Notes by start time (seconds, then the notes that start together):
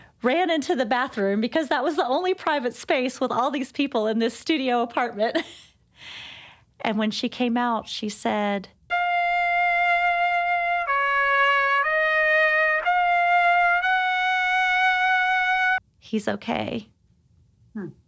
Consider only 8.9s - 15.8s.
8.90 F5
10.87 C#5
11.82 D#5
12.84 F5
13.82 F#5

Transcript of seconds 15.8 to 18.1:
He's okay. Hmm.